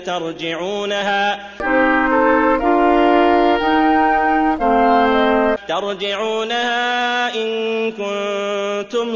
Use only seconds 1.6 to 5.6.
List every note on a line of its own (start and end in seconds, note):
1.60 2.61 C4
1.60 2.60 D#4
1.60 2.09 G4
1.60 2.59 C5
2.10 2.58 A4
2.58 3.59 D4
2.58 3.59 F4
2.58 4.55 A#4
2.58 3.58 F5
3.58 4.58 D#4
3.58 4.59 D#4
3.58 4.57 G5
4.58 5.56 A3
4.58 5.56 C4
4.58 5.56 C5
4.58 5.07 F5
5.11 5.56 D#5